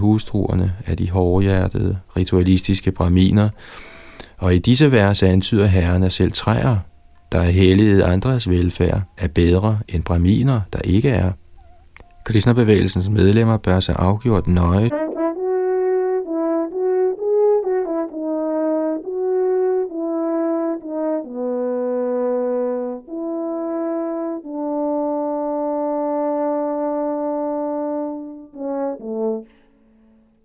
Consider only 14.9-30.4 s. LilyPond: \new Staff \with { instrumentName = "horn" } { \time 4/4 \tempo 4 = 132 dis'8 e'8 fis'2 e'4 | fis'4 gis'4 fis'8 e'8 dis'4~ | dis'4 fis'2 e'4~ | e'4 dis'4 b2~ |
b2 e'2~ | e'4 d'2.~ | d'1~ | d'2 cis'4 a4 | }